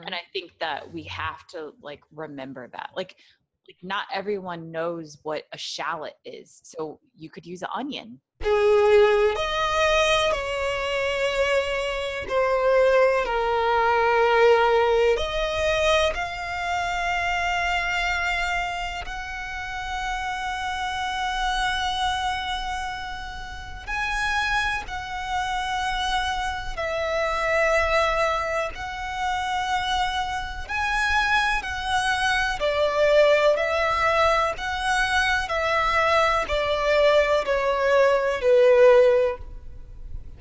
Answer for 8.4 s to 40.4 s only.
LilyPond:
\new Staff \with { instrumentName = "violin" } { \time 4/4 \tempo 4 = 62 gis'4 dis''4 cis''2 | c''4 ais'2 dis''4 | f''2. fis''4~ | fis''1 |
gis''4 fis''2 e''4~ | e''4 fis''2 gis''4 | fis''4 d''4 e''4 fis''4 | e''4 d''4 cis''4 b'4 | }